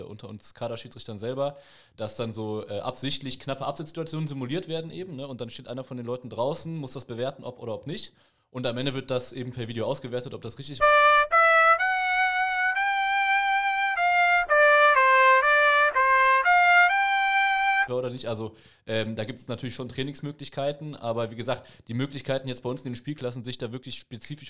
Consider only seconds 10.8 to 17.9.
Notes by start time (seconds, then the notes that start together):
10.80 D5
11.31 E5
11.78 F#5
12.75 G5
13.96 F5
14.48 D5
14.95 C5
15.42 D5
15.94 C5
16.44 F5
16.89 G5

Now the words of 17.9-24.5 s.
war oder nicht. Also ähm, da gibt es natürlich schon Trainingsmöglichkeiten, aber wie gesagt, die Möglichkeiten jetzt bei uns in den Spielklassen, sich da wirklich spezifisch